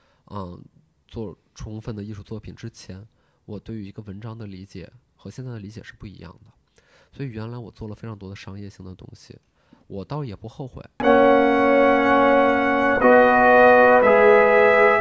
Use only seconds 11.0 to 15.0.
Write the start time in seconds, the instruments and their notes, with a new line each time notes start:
11.00 tuba A#3, trombone C#4, horn C#5, trumpet F#5
13.01 tuba B3, trombone F#4, horn B4, trumpet D#5
14.01 tuba G#3, trombone G#4, trumpet E5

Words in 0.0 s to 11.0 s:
嗯做充分的艺术作品之前，我对于一个文章的理解和现在的理解是不一样的。所以原来我做了非常多的商业性的东西，我倒也不后悔，